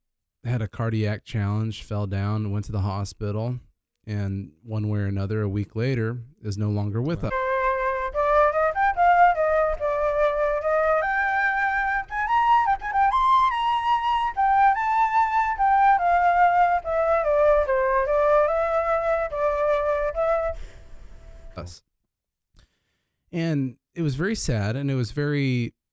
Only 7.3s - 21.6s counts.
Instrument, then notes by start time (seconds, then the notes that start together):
flute
7.30 C5
8.13 D5
8.52 D#5
8.74 G5
8.95 F5
9.34 D#5
9.79 D5
10.61 D#5
11.01 G5
12.09 G#5
12.27 A#5
12.66 G5
12.81 G#5
12.92 G5
13.11 C6
13.50 A#5
14.36 G5
14.74 A5
15.57 G5
15.98 F5
16.84 E5
17.24 D5
17.66 C5
18.06 D5
18.47 E5
19.31 D5
20.14 E5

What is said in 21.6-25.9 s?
us. And it was very sad and it was very